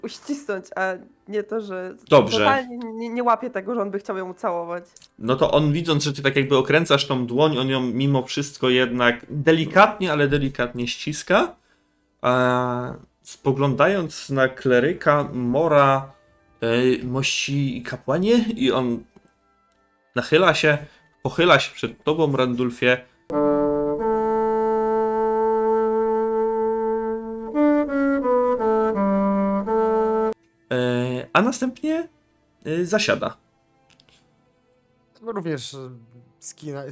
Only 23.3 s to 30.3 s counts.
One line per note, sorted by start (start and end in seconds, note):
23.30 23.97 D3
23.97 27.50 A3
27.53 27.86 D4
27.86 28.21 C#4
28.21 28.56 B3
28.57 28.93 A3
28.93 29.64 G3
29.65 30.33 A3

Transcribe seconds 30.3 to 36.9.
e, a następnie e, zasiada. No również skina,